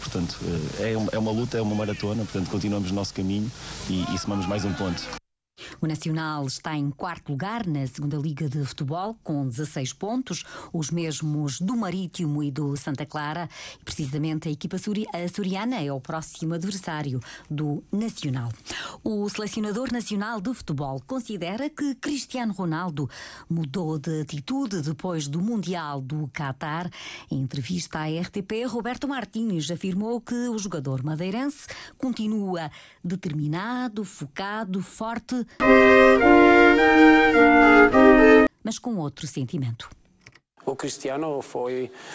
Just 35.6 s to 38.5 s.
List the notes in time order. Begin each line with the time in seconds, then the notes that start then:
35.60 C4 G4 C5 D#5
36.15 F4 A#4 F5
36.22 D4
36.76 D#4 G5
37.33 A#3 D4 F5
37.61 G#4
37.91 C4 D#4 G4 D#5
38.17 A4